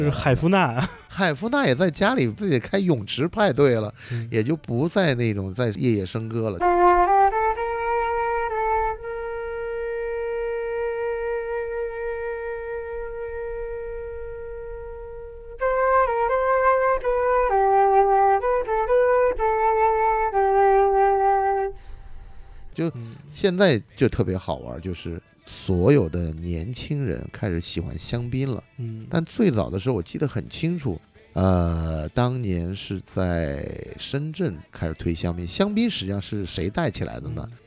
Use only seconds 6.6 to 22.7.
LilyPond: \new Staff \with { instrumentName = "flute" } { \time 4/4 \tempo 4 = 127 f'4 g'8 a'8 ais'2 | a'4 ais'2.~ | ais'1~ | ais'1~ |
ais'2. c''4 | ais'8 c''4. b'4 g'4~ | g'4 b'8 a'8 b'4 a'4~ | a'4 g'2. | }